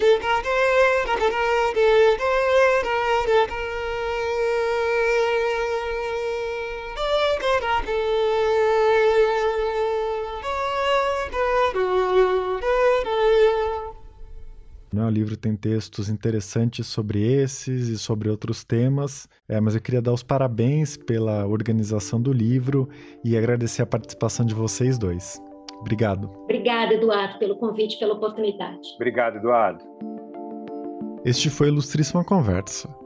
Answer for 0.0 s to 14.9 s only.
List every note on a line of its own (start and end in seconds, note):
0.00 0.20 A4
0.21 0.43 A#4
0.43 1.05 C5
1.05 1.16 A#4
1.19 1.30 A4
1.30 1.74 A#4
1.74 2.18 A4
2.18 2.83 C5
2.83 3.26 A#4
3.26 3.48 A4
3.49 6.96 A#4
6.96 7.39 D5
7.41 7.61 C5
7.61 7.82 A#4
7.86 10.42 A4
10.42 11.29 C#5
11.32 11.74 B4
11.74 12.61 F#4
12.61 13.04 B4
13.04 13.91 A4